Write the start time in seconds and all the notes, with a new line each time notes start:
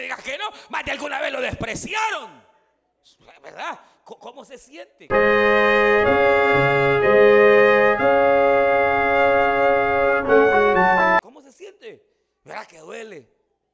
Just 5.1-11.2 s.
5.10 G#3 G#4 C5 D#5
6.02 C#4 C#5 F5
6.54 C#3
7.01 G#3 C5 D#5
7.98 C#4 C#5 F5
10.24 A3 C#4 F#5
10.50 G#3 F#4
10.74 F#3 A5
10.98 E4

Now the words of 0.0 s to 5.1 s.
digas que no, más de alguna vez lo despreciaron. ¿Verdad? ¿Cómo se siente?